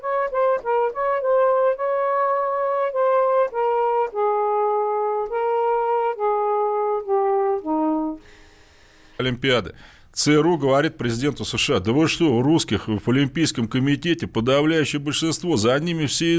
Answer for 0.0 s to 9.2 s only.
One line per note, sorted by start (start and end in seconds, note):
0.00 0.29 C#5
0.31 0.60 C5
0.62 0.92 A#4
0.92 1.21 C#5
1.21 1.75 C5
1.75 2.92 C#5
2.92 3.50 C5
3.51 4.09 A#4
4.12 5.29 G#4
5.29 6.15 A#4
6.15 7.02 G#4
7.02 7.61 G4
7.61 8.20 D#4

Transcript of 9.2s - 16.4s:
Олимпиады. ЦРУ говорит президенту США, да вы что, у русских в Олимпийском комитете подавляющее большинство, за ними все